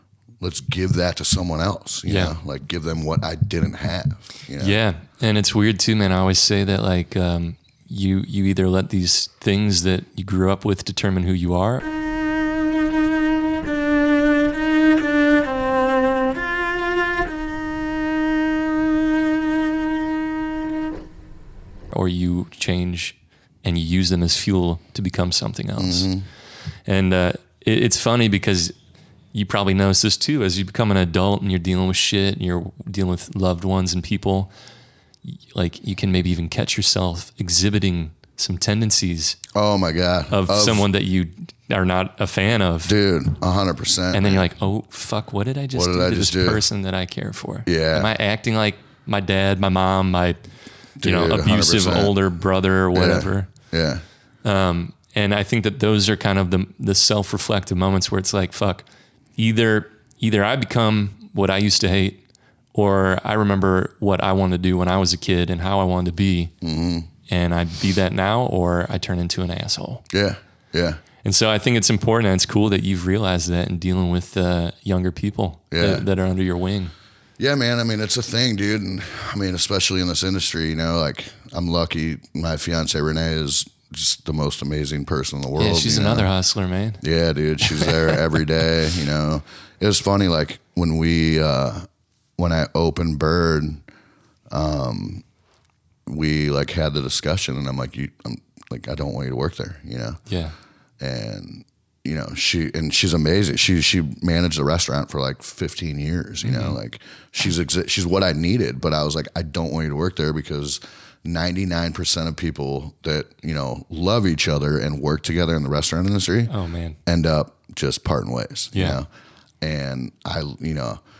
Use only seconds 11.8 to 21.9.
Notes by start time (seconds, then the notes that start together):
11.80 D#4
13.66 D4
14.54 D#4
14.99 D4
15.44 C4
16.35 F4
17.27 D#4